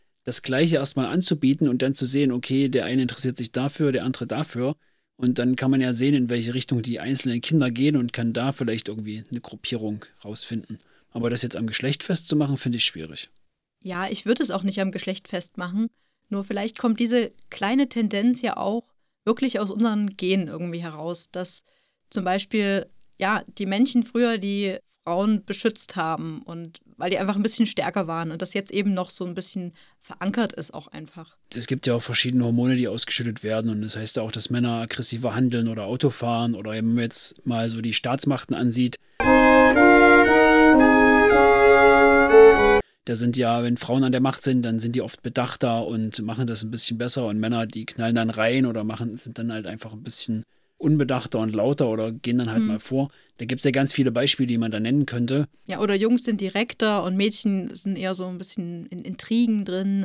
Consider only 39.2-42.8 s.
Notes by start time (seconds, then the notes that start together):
39.20 C4 D#4 C5 G#5
39.73 D4 F4 A#4 F5
40.24 D#4 F#5
40.72 C4
40.78 G#4 G#5
41.28 C#4 F5
42.29 A3 A4 F#5
42.55 G#3 B4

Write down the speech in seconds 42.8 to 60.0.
da sind ja, wenn Frauen an der Macht sind, dann sind die oft bedachter und machen das ein bisschen besser und Männer, die knallen dann rein oder machen, sind dann halt einfach ein bisschen unbedachter und lauter oder gehen dann halt mal vor. Da gibt es ja ganz viele Beispiele, die man da nennen könnte. Ja, oder Jungs sind direkter und Mädchen sind eher so ein bisschen in Intrigen drin